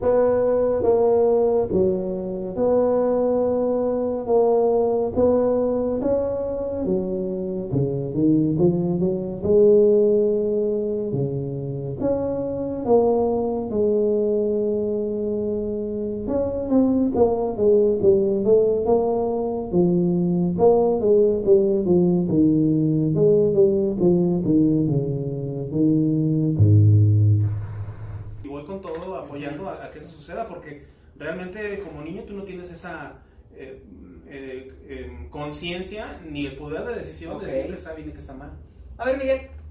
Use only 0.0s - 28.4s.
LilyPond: \new Staff \with { instrumentName = "tuba" } { \time 4/4 \tempo 4 = 70 b4 ais4 fis4 b4~ | b4 ais4 b4 cis'4 | fis4 cis8 dis8 f8 fis8 gis4~ | gis4 cis4 cis'4 ais4 |
gis2. cis'8 c'8 | ais8 gis8 g8 a8 ais4 f4 | ais8 gis8 g8 f8 dis4 gis8 g8 | f8 dis8 cis4 dis4 gis,4 | }